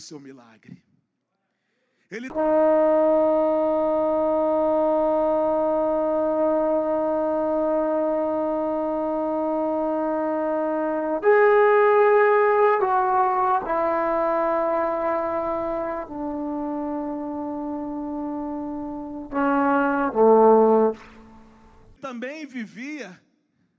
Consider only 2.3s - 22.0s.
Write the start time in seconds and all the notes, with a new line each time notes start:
2.30 D#4
11.22 G#4
12.80 F#4
13.64 E4
16.07 D4
19.31 C#4
20.12 A3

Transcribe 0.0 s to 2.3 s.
seu milagre. Ele